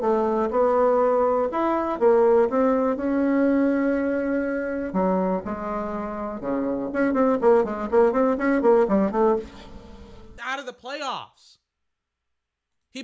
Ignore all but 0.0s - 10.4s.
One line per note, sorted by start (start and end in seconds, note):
0.00 0.49 A3
0.50 1.48 B3
1.52 1.99 E4
1.99 2.48 A#3
2.50 2.96 C4
2.96 4.93 C#4
4.93 5.42 F#3
5.45 6.40 G#3
6.40 6.89 C#3
6.93 7.13 C#4
7.13 7.38 C4
7.41 7.64 A#3
7.64 7.88 G#3
7.90 8.12 A#3
8.12 8.37 C4
8.38 8.62 C#4
8.62 8.86 A#3
8.88 9.11 G3
9.11 9.36 A3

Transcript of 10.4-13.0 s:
out of the playoffs. He